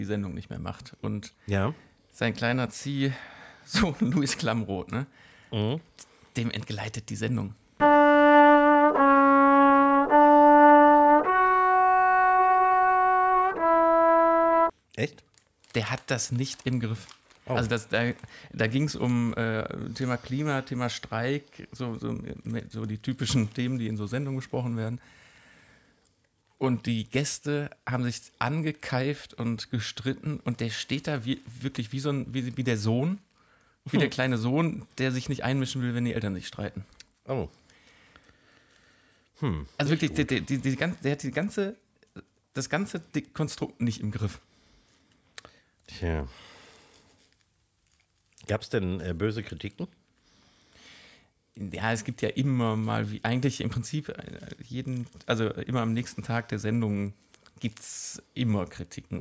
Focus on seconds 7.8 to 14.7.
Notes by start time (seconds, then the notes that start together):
7.80 D4
8.96 C#4
10.08 D4
11.24 F#4
13.55 E4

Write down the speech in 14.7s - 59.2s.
Echt? Der hat das nicht im Griff. Oh. Also das, da, da ging es um äh, Thema Klima, Thema Streik, so, so, so die typischen Themen, die in so Sendungen besprochen werden. Und die Gäste haben sich angekeift und gestritten und der steht da wie, wirklich wie so ein, wie, wie der Sohn, wie der kleine Sohn, der sich nicht einmischen will, wenn die Eltern sich streiten. Oh. Also wirklich, der, der, ganze- der hat die ganze, das ganze Konstrukt nicht im Griff. Tja. Gab es denn äh, böse Kritiken? Ja, es gibt ja immer mal, wie eigentlich im Prinzip äh, jeden, also immer am nächsten Tag der Sendung gibt es immer Kritiken